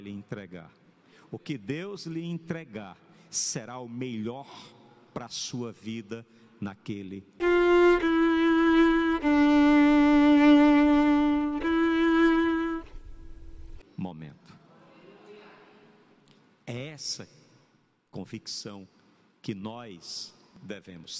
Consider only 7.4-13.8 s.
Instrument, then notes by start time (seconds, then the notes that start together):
violin
7.40 F4
8.01 E4
9.21 D4
11.62 E4